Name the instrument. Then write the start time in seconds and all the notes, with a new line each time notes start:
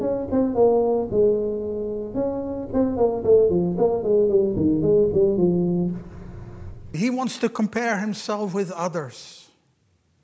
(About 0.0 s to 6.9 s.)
tuba
0.00 C#4
0.31 C4
0.55 A#3
1.10 G#3
2.14 C#4
2.73 C4
2.96 A#3
3.24 A3
3.49 F3
3.77 A#3
4.03 G#3
4.28 G3
4.56 D#3
4.82 G#3
5.13 G3
5.37 F3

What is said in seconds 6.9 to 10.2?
He wants to compare himself with others.